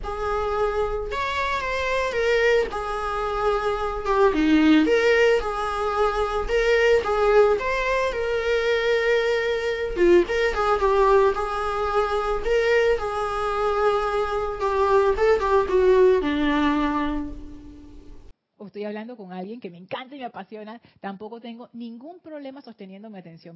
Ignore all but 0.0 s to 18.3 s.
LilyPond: \new Staff \with { instrumentName = "viola" } { \time 4/4 \tempo 4 = 111 gis'2 cis''4 c''4 | ais'4 gis'2~ gis'8 g'8 | dis'4 ais'4 gis'2 | ais'4 gis'4 c''4 ais'4~ |
ais'2~ ais'8 f'8 ais'8 gis'8 | g'4 gis'2 ais'4 | gis'2. g'4 | a'8 g'8 fis'4 d'2 | }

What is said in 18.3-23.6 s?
o estoy hablando con alguien que me encanta y me apasiona, tampoco tengo ningún problema sosteniendo mi atención.